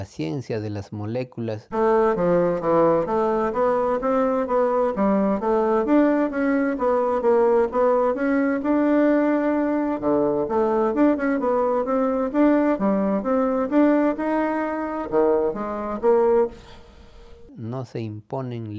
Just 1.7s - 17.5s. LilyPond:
\new Staff \with { instrumentName = "bassoon" } { \time 4/4 \tempo 4 = 130 a4 f4 e4 a4 | b4 c'4 b4 g4 | a4 d'4 cis'4 b4 | ais4 b4 cis'4 d'4~ |
d'2 d4 a4 | d'8 cis'8 b4 c'4 d'4 | g4 c'4 d'4 dis'4~ | dis'4 dis4 gis4 ais4 | }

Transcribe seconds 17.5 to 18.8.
no se imponen